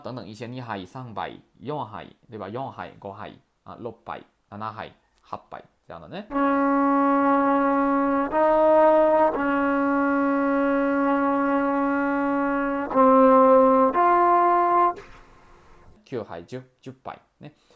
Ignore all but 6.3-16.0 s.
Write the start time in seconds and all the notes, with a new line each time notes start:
6.30 C#4
8.31 D#4
9.34 C#4
12.92 C4
13.93 F4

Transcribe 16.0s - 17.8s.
九还九九百，呢？